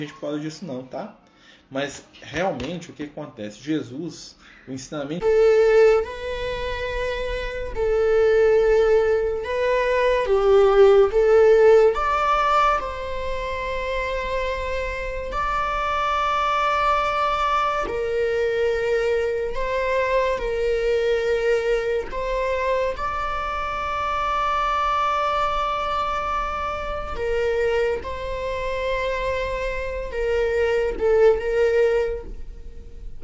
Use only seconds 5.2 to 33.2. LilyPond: \new Staff \with { instrumentName = "viola" } { \time 4/4 \tempo 4 = 71 a'4 b'2 a'4~ | a'4 b'4 g'4 a'4 | d''4 c''2. | d''2. ais'4~ |
ais'4 c''4 ais'2 | c''4 d''2.~ | d''2 ais'4 c''4~ | c''4. ais'4 a'8 ais'4 | }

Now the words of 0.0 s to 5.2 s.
gente por causa disso, não, tá? Mas realmente o que acontece? Jesus, o ensinamento